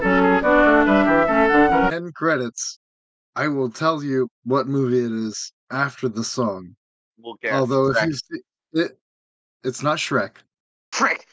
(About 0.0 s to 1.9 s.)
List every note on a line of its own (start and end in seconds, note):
0.00 0.42 F#3
0.00 0.44 C#4
0.00 0.21 A4
0.00 0.41 A4
0.22 0.42 G#4
0.41 0.63 B3
0.41 1.27 D4
0.41 0.85 F#4
0.41 0.84 D5
0.65 0.86 A3
0.85 1.06 G3
0.85 1.04 B4
0.85 1.47 E5
1.04 1.27 E3
1.04 1.25 G4
1.27 1.48 A3
1.27 1.48 C#4
1.27 1.69 A4
1.47 1.70 D3
1.47 1.67 D4
1.47 1.89 F#5
1.67 1.81 E3
1.67 1.89 C#4
1.67 1.90 A#4
1.81 1.90 F#3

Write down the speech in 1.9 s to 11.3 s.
end credits. I will tell you what movie it is after the song. We'll guess. although if you see it it's not shrek Frick!